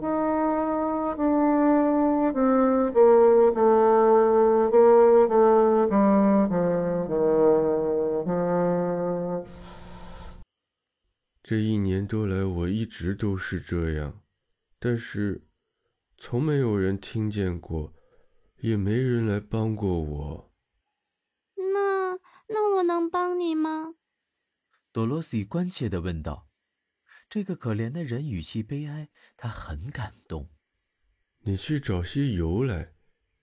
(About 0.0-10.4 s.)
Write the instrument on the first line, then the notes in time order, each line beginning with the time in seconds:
bassoon
0.00 D#4
1.16 D4
2.33 C4
2.94 A#3
3.53 A3
4.70 A#3
5.28 A3
5.89 G3
6.49 F3
7.07 D#3
8.25 F3